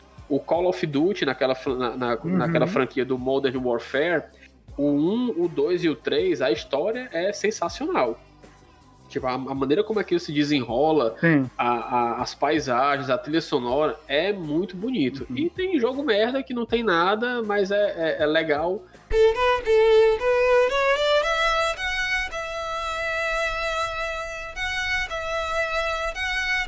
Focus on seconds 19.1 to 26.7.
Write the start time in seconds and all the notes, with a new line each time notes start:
19.11 A4
19.34 B4
19.65 A4
20.19 B4
20.69 C#5
20.96 D5
21.22 E5
21.76 F#5
22.31 E5
24.55 F#5
25.09 E5
26.14 F#5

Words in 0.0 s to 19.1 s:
O Call of Duty, naquela, na, na- Uhum. naquela franquia do Modern Warfare, o 1, o 2 e o 3, a história é sensacional. Tipo, a, a maneira como aquilo se desenrola, a- a- as paisagens, a trilha sonora, é muito bonito. Uhum. E tem jogo merda que não tem nada, mas é, é- é legal